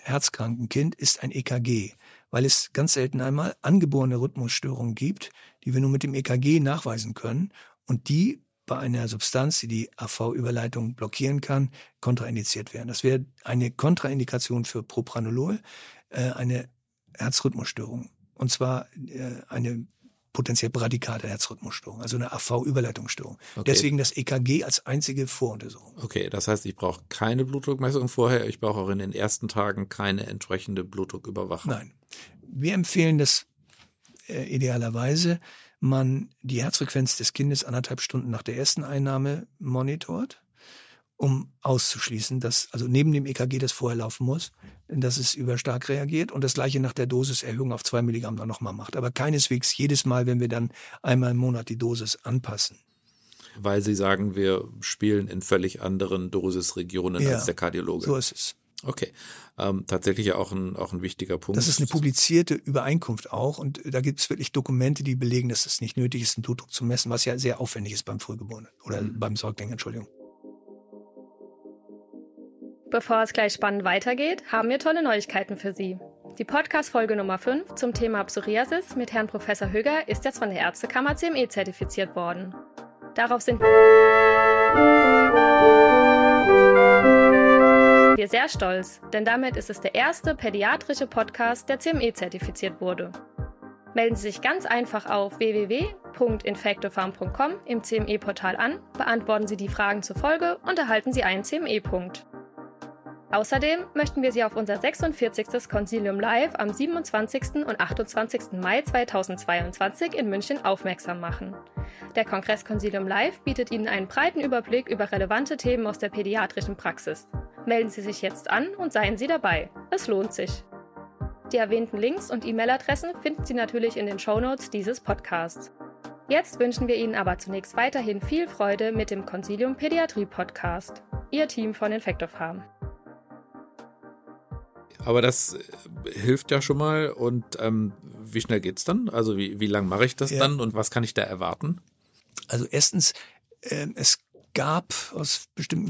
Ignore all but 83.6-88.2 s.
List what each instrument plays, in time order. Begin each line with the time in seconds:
83.60 tuba A3, trombone A4, horn C#5, trumpet E5
84.73 tuba D4, horn D5, trumpet F5
85.02 tuba C4
85.30 tuba A#3, trombone D4, trumpet G5
85.60 tuba A3
85.89 tuba B3
86.44 tuba G3, trombone G4, horn B4
86.75 trumpet F5
87.01 tuba C4, horn C5, trumpet E5
87.31 trumpet D5
87.59 trumpet E5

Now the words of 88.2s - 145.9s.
wir sehr stolz, denn damit ist es der erste pädiatrische Podcast, der CME zertifiziert wurde. Melden Sie sich ganz einfach auf www.infectofarm.com im CME-Portal an, beantworten Sie die Fragen zur Folge und erhalten Sie einen CME-Punkt. Außerdem möchten wir Sie auf unser 46. Consilium Live am 27. und 28. Mai 2022 in München aufmerksam machen. Der Kongress Consilium Live bietet Ihnen einen breiten Überblick über relevante Themen aus der pädiatrischen Praxis. Melden Sie sich jetzt an und seien Sie dabei. Es lohnt sich. Die erwähnten Links und E-Mail-Adressen finden Sie natürlich in den Shownotes dieses Podcasts. Jetzt wünschen wir Ihnen aber zunächst weiterhin viel Freude mit dem Consilium Pädiatrie Podcast. Ihr Team von Infector Farm. Aber das äh, hilft ja schon mal. Und ähm, wie schnell geht's dann? Also wie, wie lang mache ich das ja. dann und was kann ich da erwarten? Also erstens, äh, es gab aus bestimmten